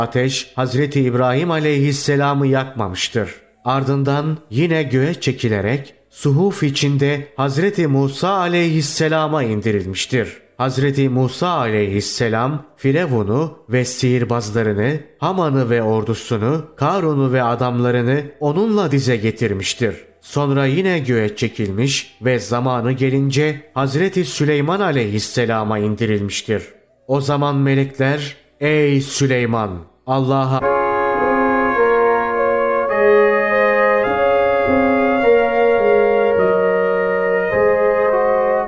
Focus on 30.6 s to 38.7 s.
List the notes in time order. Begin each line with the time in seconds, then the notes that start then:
30.60 C#4 F4 G#4 C#5
31.20 C4
31.75 A#3 A#4
32.35 C#5
32.88 G#3 G#4 D#5
33.50 C5
34.03 C#4 F5
34.10 C#5
34.66 C4
35.22 A#3 A#4
35.78 G#3
36.36 F#3 D#5
37.48 G#3 G#4 C5
38.11 F#4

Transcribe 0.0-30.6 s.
ateş Hazreti İbrahim aleyhisselamı yakmamıştır. Ardından yine göğe çekilerek suhuf içinde Hazreti Musa aleyhisselama indirilmiştir. Hazreti Musa aleyhisselam Firavun'u ve sihirbazlarını, Haman'ı ve ordusunu, Karun'u ve adamlarını onunla dize getirmiştir. Sonra yine göğe çekilmiş ve zamanı gelince Hazreti Süleyman aleyhisselama indirilmiştir. O zaman melekler, ''Ey Süleyman! Allah'a